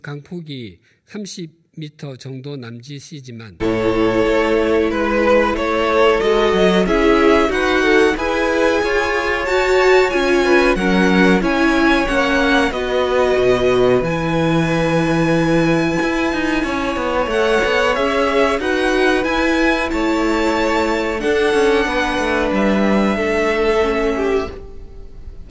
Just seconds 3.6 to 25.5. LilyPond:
<<
  \new Staff \with { instrumentName = "violin" } { \time 4/4 \tempo 4 = 92 cis''2 b'4 cis''4 | dis''4 e''4 fis''4 gis''4~ | gis''4 a''4 gis''4 fis''4 | gis''4 fis''4 dis''2 |
gis''1~ | gis''4 fis''4 e''4 fis''4 | gis''4 a''2 fis''4~ | fis''4 e''2. | }
  \new Staff \with { instrumentName = "violin" } { \time 4/4 a'2 b'4 a'4~ | a'4 gis'4 fis'4 b'4 | cis''2~ cis''8 b'8 ais'4 | cis''2 b'2~ |
b'1 | cis''2. b'4~ | b'4 cis''2 a'4 | b'2 a'4. g'8 | }
  \new Staff \with { instrumentName = "viola" } { \time 4/4 e'1 | fis'4 e'4 b'8 a'8 gis'4~ | gis'4 fis'4 f'4 cis'4 | e'4 cis'4 fis'2 |
e'1~ | e'4 a'4 gis'4 fis'4 | e'2. d'4~ | d'2. cis'4 | }
  \new Staff \with { instrumentName = "cello" } { \time 4/4 a,4 a4 gis4 a4 | gis8 fis8 cis'4 dis'4 e'4 | f'4 fis'4 cis'4 fis4 | cis'4 ais4 b4 b,4 |
e2. e'8 dis'8 | cis'8 b8 a8 b8 cis'4 dis'4 | e'4 a2 d'8 cis'8 | b8 a8 g4 a2 | }
>>